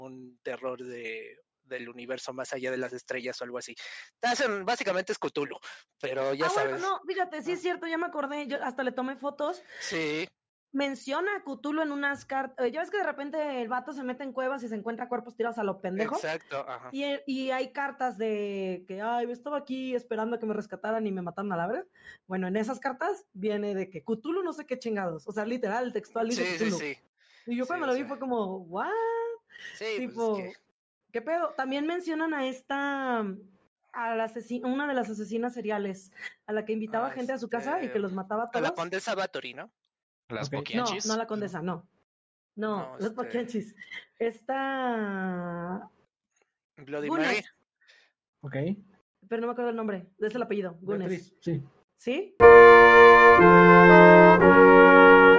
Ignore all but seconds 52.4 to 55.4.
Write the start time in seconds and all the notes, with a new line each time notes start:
52.40 A#3 F4 A#4 D5
53.37 F3 A4 C5
53.88 D#4
54.40 F#3 C#4 A#4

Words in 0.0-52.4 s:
un terror de del universo más allá de las estrellas o algo así. Hacen básicamente es Cthulhu, pero ya ah, sabes. bueno, no, fíjate, sí es cierto, ya me acordé, yo hasta le tomé fotos. Sí, menciona a Cthulhu en unas cartas. Ya ves que de repente el vato se mete en cuevas y se encuentra cuerpos tirados a lo pendejo. Exacto, ajá. Y, y hay cartas de que, ay, yo estaba aquí esperando a que me rescataran y me mataron a la verdad. Bueno, en esas cartas viene de que Cthulhu no sé qué chingados. O sea, literal, textual Sí, sí, Cthulhu. sí. Y yo Sí, cuando lo vi sea. fue como, ¿what? Sí, pues tipo, es que- ¿qué pedo? También mencionan a esta, a la una de las asesinas seriales, a la que invitaba Ah, gente a su casa y este, que los mataba a a todos. la condesa Bathory, ¿no? Las Ok. No, poquianchis. no la condesa, no. No, No, los este- poquianchis. Esta, Bloody Gunes. Mary. Ok. pero no me acuerdo el nombre, es el apellido, Gunes. Beatriz, sí. ¿Sí?